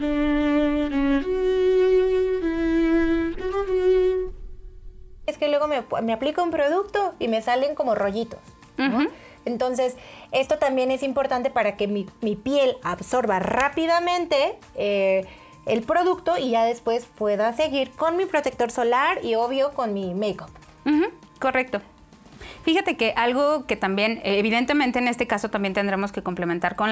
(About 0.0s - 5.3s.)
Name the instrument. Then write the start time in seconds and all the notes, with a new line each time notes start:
viola
0.00 D4
0.90 C#4
1.21 F#4
2.41 E4
3.39 F#4
3.51 G4
3.66 F#4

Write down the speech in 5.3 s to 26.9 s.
Es que luego me, me aplico un producto y me salen como rollitos. Entonces, esto también es importante para que mi, piel absorba rápidamente eh, el producto y ya después pueda seguir con mi protector solar y obvio con mi make-up. correcto. Fíjate que algo que también, eh, evidentemente en este caso también tendremos que complementar con